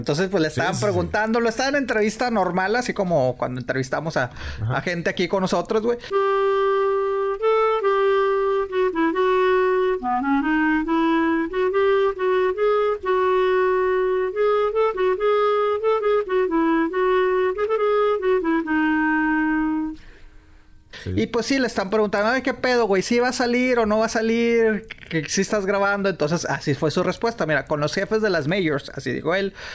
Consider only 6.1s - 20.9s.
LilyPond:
\new Staff \with { instrumentName = "clarinet" } { \time 4/4 \tempo 4 = 139 g'2. a'4 | g'2 fis'8 e'8 fis'4~ | fis'4 b8 cis'8 dis'4 e'4~ | e'8 fis'8 g'4 fis'4 gis'4 |
fis'2. gis'4 | a'8 fis'8 gis'4. a'8 gis'8 fis'8 | e'4 fis'4. gis'16 a'16 gis'4 | fis'8 e'8 dis'2. | }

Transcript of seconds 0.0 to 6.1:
Entonces, pues le estaban sí, sí. preguntando, lo estaba en entrevista normal, así como cuando entrevistamos a, a gente aquí con nosotros, güey.